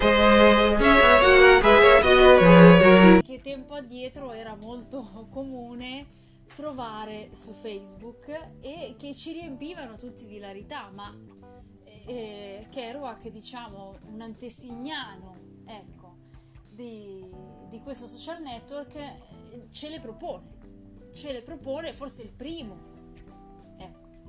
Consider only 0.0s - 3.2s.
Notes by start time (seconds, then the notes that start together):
0.00 G#3 G#4 C5 D#5
0.79 C#4 C#5 E5
1.01 B3
1.21 A#3 F#4 F#5
1.40 A#4
1.61 G#3 G#4 B4 E5
1.81 A#3 C#5
2.01 B3 F#4 D#5
2.20 B4
2.37 F3 C#5
2.44 G#4
2.80 F#3 F#4 A#4
3.03 E4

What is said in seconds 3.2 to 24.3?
che tempo addietro era molto comune trovare su Facebook e che ci riempivano tutti di hilarità, ma eh, Kerouac, diciamo, un antesignano, ecco, di, di questo social network eh, ce le propone. Ce le propone, forse il primo, ecco, il